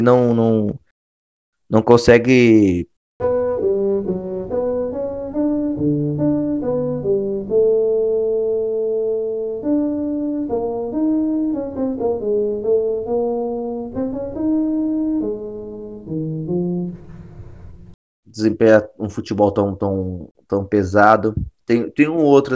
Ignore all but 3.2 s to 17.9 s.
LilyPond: \new Staff \with { instrumentName = "tuba" } { \time 4/4 \tempo 4 = 140 b4 g4 fis4 b4 | cis'4 d'4 d4 d'4 | b4 g4 a2~ | a2. d'4~ |
d'4 ais4 dis'4. cis'8 | c'8 ais8 gis4 a4 ais4~ | ais4 c'8 cis'8 dis'2 | gis2 dis4 f4 | }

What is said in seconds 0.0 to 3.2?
não, não, não consegue